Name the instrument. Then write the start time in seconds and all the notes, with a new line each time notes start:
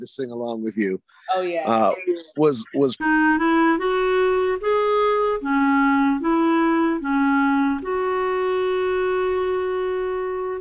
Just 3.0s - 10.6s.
clarinet
3.00 D#4
3.38 E4
3.78 F#4
4.60 G#4
5.41 C#4
6.20 E4
7.00 C#4
7.82 F#4